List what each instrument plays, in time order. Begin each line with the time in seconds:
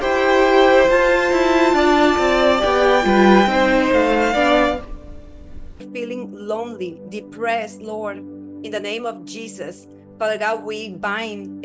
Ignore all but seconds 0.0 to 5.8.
0.00 cello E4, viola G4, violin C5 G5
0.88 viola F4, cello F4, violin A5
1.31 cello E4
1.72 cello D4, violin D5
2.18 cello C4
2.58 viola G4, violin G5
2.64 cello B3
3.01 cello G3, viola F4, violin B4
3.46 cello C4, viola D#4, violin C5
3.92 cello A3, violin F5
4.33 cello B3, viola D4, violin D5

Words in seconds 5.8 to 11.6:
feeling lonely, depressed, Lord, in the name of Jesus. Father God, we bind